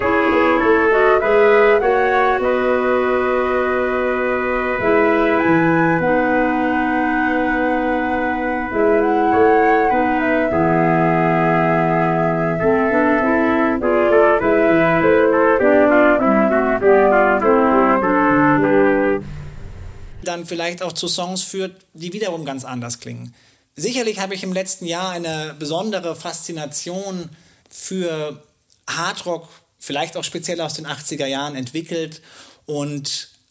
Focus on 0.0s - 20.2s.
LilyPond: <<
  \new Staff \with { instrumentName = "flute" } { \time 4/4 \tempo 4 = 100 cis''4. dis''8 e''4 fis''4 | dis''1 | e''4 gis''4 fis''2~ | fis''2~ fis''8 e''8 fis''4~ |
fis''4 e''2.~ | e''2. d''4 | e''4 c''4 d''4 e''4 | d''4 c''2 b'4 | }
  \new Staff \with { instrumentName = "trumpet" } { \time 4/4 gis'4 a'4 b'4 cis''4 | b'1~ | b'1~ | b'2.~ b'8 cis''8~ |
cis''8 b'4 gis'2~ gis'8~ | gis'4 a'2 gis'8 a'8 | b'4. a'8 g'8 f'8 e'8 fis'8 | g'8 f'8 e'4 a'4 g'4 | }
  \new Staff \with { instrumentName = "clarinet" } { \time 4/4 e'4. fis'8 gis'4 fis'4~ | fis'1 | e'2 dis'2~ | dis'2~ dis'8 e'4.~ |
e'8 dis'4 b2~ b8~ | b4 c'8 d'8 e'4 f'4 | e'2 d'4 g8 a8 | b4 c'4 d'2 | }
  \new Staff \with { instrumentName = "tuba" } { \time 4/4 cis'8 b8 a4 gis4 ais4 | b1 | gis4 e4 b2~ | b2~ b8 gis4 a8~ |
a8 b4 e2~ e8~ | e4 a8 b8 c'4 b8 a8 | gis8 e8 a4 b4 c'4 | g4 a8 g8 fis8 d8 g4 | }
>>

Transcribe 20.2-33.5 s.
dann vielleicht auch zu Songs führt, die wiederum ganz anders klingen. Sicherlich habe ich im letzten Jahr eine besondere Faszination für Hardrock, vielleicht auch speziell aus den 80er Jahren entwickelt und